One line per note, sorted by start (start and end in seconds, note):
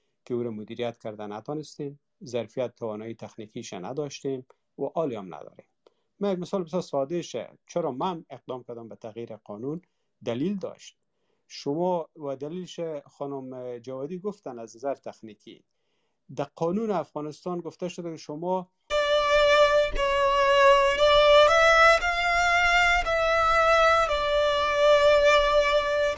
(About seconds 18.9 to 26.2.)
18.90 19.91 D5
19.96 20.97 C#5
20.97 21.48 D5
21.48 21.99 E5
22.00 23.04 F5
23.05 24.08 E5
24.08 26.15 D5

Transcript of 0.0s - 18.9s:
که او را مدیریت کردن نتانستیم ظرفیت توانایی تکنیکیش نداشتیم و آلی هم نداریم. من یک مثال بسیار ساده شه. چرا من اقدام کردم به تغییر قانون؟ دلیل داشت. شما و دلیلش خانم جوادی گفتن از نظر تکنیکی. در قانون افغانستان گفته شده که شما